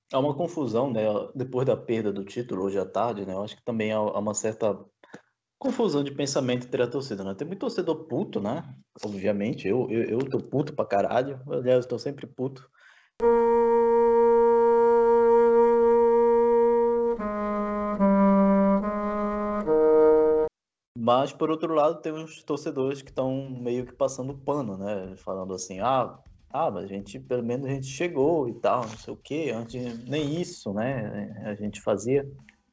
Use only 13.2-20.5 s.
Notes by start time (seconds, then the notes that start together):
13.20 A#3
17.17 G#3
17.97 G3
18.80 G#3
19.64 D#3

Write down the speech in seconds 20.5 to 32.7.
Mas, por outro lado, tem uns torcedores que estão meio que passando pano, né? Falando assim, ah, ah, mas a gente, pelo menos a gente chegou e tal, não sei o quê, antes nem isso, né, a gente fazia.